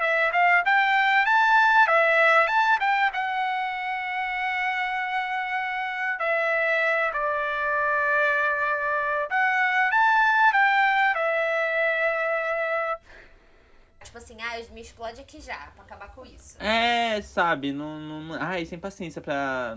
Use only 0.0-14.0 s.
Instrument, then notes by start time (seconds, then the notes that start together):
trumpet
0.00 E5
0.32 F5
0.65 G5
1.25 A5
1.87 E5
2.47 A5
2.80 G5
3.13 F#5
6.19 E5
7.13 D5
9.30 F#5
9.91 A5
10.53 G5
11.15 E5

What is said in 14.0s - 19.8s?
Tipo assim, ah, me explode aqui já, pra acabar com isso. É, sabe? Não, não, ai, sem paciência pra.